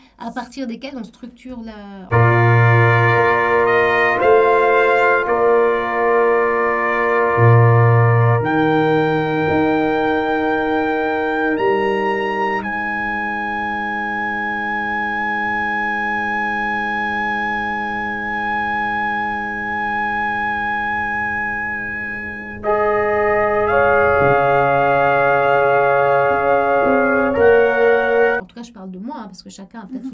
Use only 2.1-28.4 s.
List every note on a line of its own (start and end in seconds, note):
2.10 3.15 A#2
2.10 8.41 F4
2.10 4.18 A#4
2.10 3.65 D5
3.15 4.20 A#3
3.65 4.18 D#5
4.18 5.26 A3
4.18 5.23 C5
4.18 5.26 F5
5.26 7.36 A#3
5.26 12.63 A#4
5.26 8.42 D5
7.36 8.40 A#2
8.40 9.45 D#3
8.40 22.62 D#4
8.40 11.57 G5
9.49 11.58 D#4
11.57 12.62 G3
11.57 12.62 A#5
12.62 24.20 G#3
12.62 23.68 C5
12.62 22.62 G#5
22.63 27.34 G#4
22.63 23.66 D#5
23.66 28.40 C#5
23.66 27.35 F5
24.20 26.30 C#3
26.30 26.82 C#4
26.83 27.36 C4
27.34 28.40 A#3
27.34 28.39 A#4
27.34 28.40 F#5